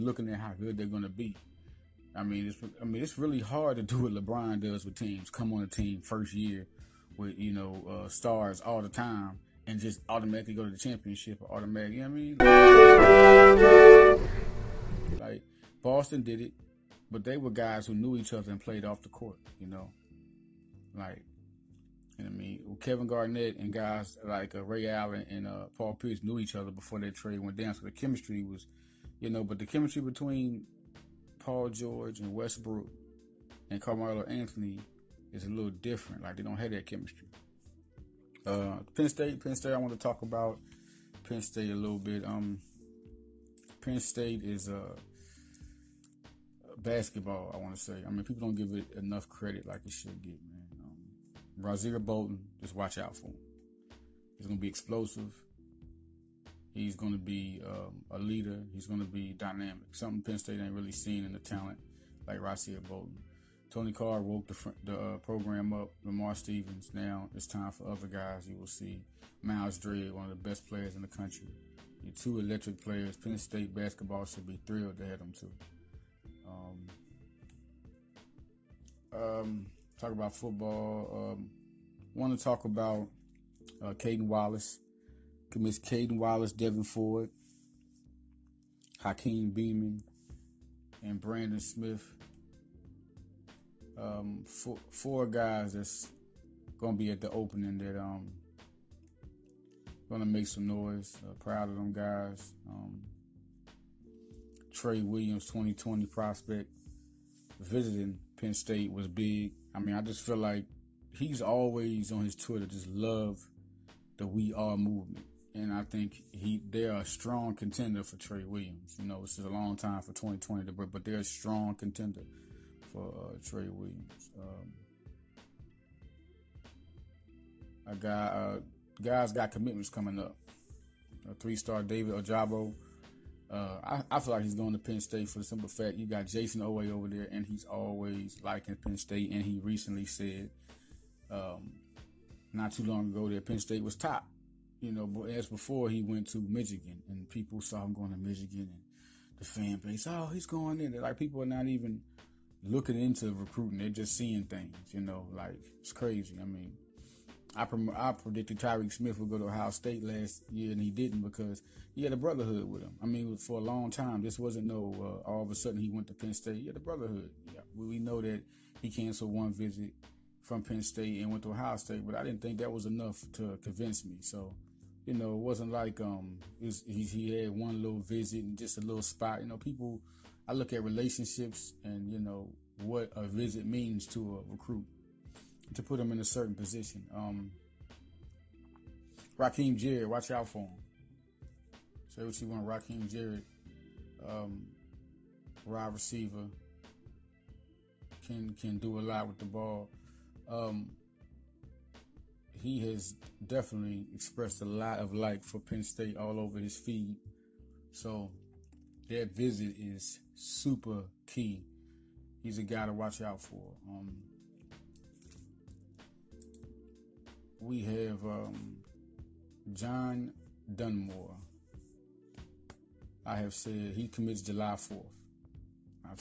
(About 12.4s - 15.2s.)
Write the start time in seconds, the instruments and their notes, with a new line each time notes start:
12.40 tuba B3, cello F#4, viola D5, trumpet G5
12.71 tuba A3, trumpet F#5
12.98 tuba G3, cello G4, viola B4, trumpet E5
13.55 tuba A3, cello F#4, viola A4
13.62 trumpet D5